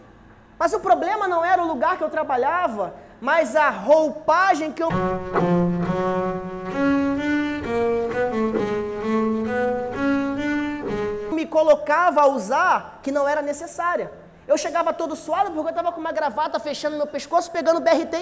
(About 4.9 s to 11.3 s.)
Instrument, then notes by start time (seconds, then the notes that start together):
double bass
4.90 F#3
5.38 F3
5.85 F#3
6.72 C#4
7.17 D4
7.64 A#3
8.12 B3
8.31 A3
8.58 G#3
9.02 A3
9.47 B3
9.94 C#4
10.36 D4
10.89 G#3